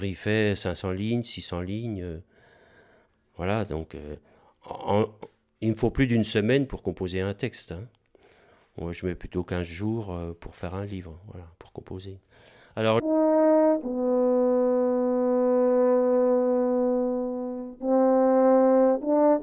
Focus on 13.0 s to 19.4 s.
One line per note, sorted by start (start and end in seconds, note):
13.00 13.80 D#4
13.83 17.80 B3
17.80 19.00 C4
19.01 19.41 D4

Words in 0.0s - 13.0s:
il fait 500 lignes, 600 lignes. Euh, voilà, donc euh, il me faut plus d'une semaine pour composer un texte. Hein. Moi, je mets plutôt 15 jours euh, pour faire un livre, voilà, pour composer. Alors